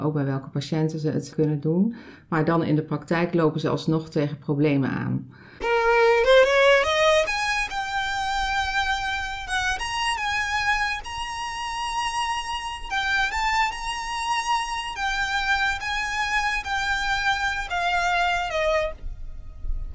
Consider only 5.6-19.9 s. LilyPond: \new Staff \with { instrumentName = "violin" } { \time 4/4 \tempo 4 = 144 ais'4. c''8 cis''4 dis''4 | gis''4 g''2.~ | g''4~ g''16 fis''8. ais''4 gis''4~ | gis''4 ais''2.~ |
ais''4. g''4 a''4 ais''8~ | ais''2~ ais''8 g''4.~ | g''8 gis''2 g''4.~ | g''4 f''2 dis''4 | }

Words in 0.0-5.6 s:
ook bij welke patiënten ze het kunnen doen. Maar dan in de praktijk lopen ze alsnog tegen problemen aan.